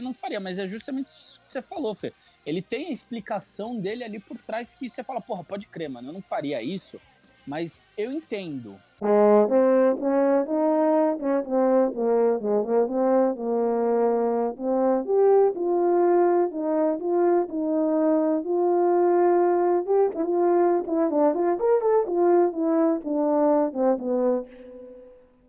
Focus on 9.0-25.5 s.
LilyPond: \new Staff \with { instrumentName = "horn" } { \time 4/4 \tempo 4 = 124 gis4 c'4 cis'4 dis'4~ | dis'8 cis'8 c'4 ais4 gis8 ais8 | c'4 ais2~ ais8 c'8~ | c'8 g'4 f'2 dis'8~ |
dis'8 f'4 dis'2 f'8~ | f'2~ f'8 g'8 e'16 f'8.~ | f'8 e'8 d'8 f'8 ais'8 a'8 f'4 | e'4 d'4. c'8 b4 | }